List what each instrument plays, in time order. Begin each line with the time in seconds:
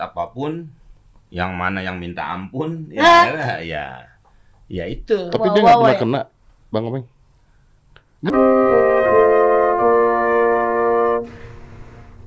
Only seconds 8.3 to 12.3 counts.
8.30 tuba C4, trombone G4, horn C5, trumpet D#5
8.69 tuba A#3
9.04 tuba A3, trombone F4
9.77 tuba A#3, horn A#4, trumpet D5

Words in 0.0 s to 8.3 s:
apa pun, yang mana yang minta ampun, ya, Ah. ya, ya itu. Tapi Wah, dia nggak pernah wah. kena, Bang Omeng. Ini